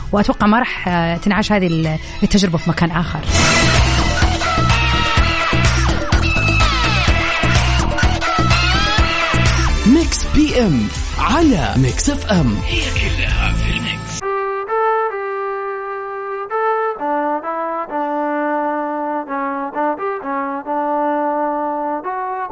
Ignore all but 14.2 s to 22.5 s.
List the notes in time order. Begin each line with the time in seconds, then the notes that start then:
14.21 G4
14.67 A4
15.10 G4
16.49 A4
16.99 D4
17.42 E4
17.89 D4
19.26 C#4
19.74 D4
19.98 G4
20.22 C#4
20.65 D4
22.03 F#4